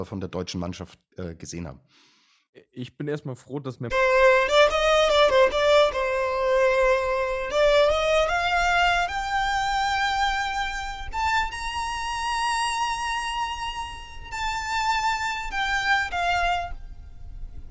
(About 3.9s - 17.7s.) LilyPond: \new Staff \with { instrumentName = "violin" } { \time 4/4 \tempo 4 = 150 c''4. d''8 dis''4 d''8 c''8 | d''4 c''2.~ | c''4 d''4 dis''4 f''4~ | f''4 g''2.~ |
g''2 a''4 ais''4~ | ais''1~ | ais''2 a''2~ | a''4 g''4. f''4. | }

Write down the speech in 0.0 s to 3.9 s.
von der deutschen Mannschaft äh, gesehen haben? Ich bin erstmal froh, dass mir